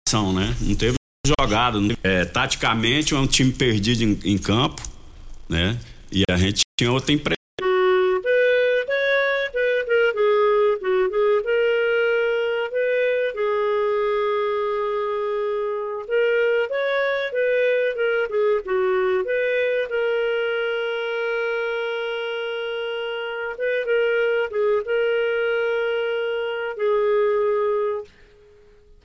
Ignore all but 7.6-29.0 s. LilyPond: \new Staff \with { instrumentName = "clarinet" } { \time 4/4 \tempo 4 = 94 fis'4 b'4 cis''4 b'8 ais'8 | gis'4 fis'8 gis'8 ais'2 | b'4 gis'2.~ | gis'4~ gis'16 ais'4 cis''4 b'8.~ |
b'16 ais'8 gis'8 fis'4 b'4 ais'8.~ | ais'1~ | ais'4 b'8 ais'4 gis'8 ais'4~ | ais'2 gis'2 | }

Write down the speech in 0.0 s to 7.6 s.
ação, né? Não teve jogada. é, taticamente, é um time perdido em, em campo, né? E a gente tinha outra empresa